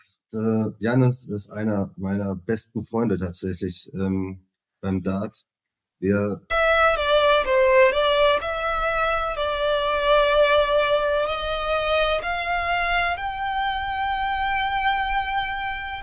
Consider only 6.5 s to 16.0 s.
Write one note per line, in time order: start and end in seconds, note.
6.50 6.96 E5
6.96 7.44 D5
7.45 7.92 C5
7.92 8.39 D5
8.41 9.36 E5
9.36 11.26 D5
11.26 12.21 D#5
12.22 13.17 F5
13.17 16.02 G5